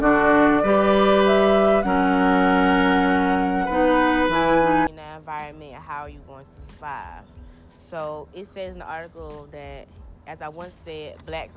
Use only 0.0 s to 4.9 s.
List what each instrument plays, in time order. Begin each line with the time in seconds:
0.00 bassoon D3, clarinet D4, oboe F#4, flute D5
0.62 bassoon G3, clarinet G4, oboe B4
1.26 flute E5
1.81 bassoon F#3, clarinet C#4, oboe A#4, flute F#5
3.65 bassoon B3, clarinet D#4, oboe B4
4.28 bassoon E3, clarinet E4, flute G#5
4.62 clarinet D#4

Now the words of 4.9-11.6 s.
in that environment, and how you're going to survive. So it says in the article that as I once said, blacks